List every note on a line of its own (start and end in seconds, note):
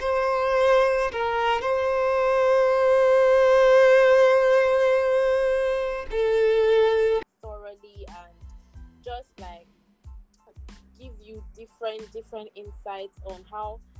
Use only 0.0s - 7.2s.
0.00 1.11 C5
1.12 1.61 A#4
1.61 6.06 C5
6.11 7.22 A4